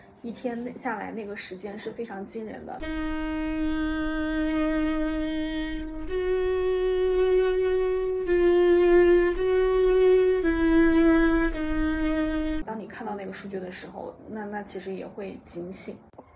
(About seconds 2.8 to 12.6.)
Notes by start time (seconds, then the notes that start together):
2.80 D#4
6.08 F#4
8.25 F4
9.36 F#4
10.43 E4
11.53 D#4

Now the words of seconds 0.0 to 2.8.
一天下来那个时间是非常惊人的。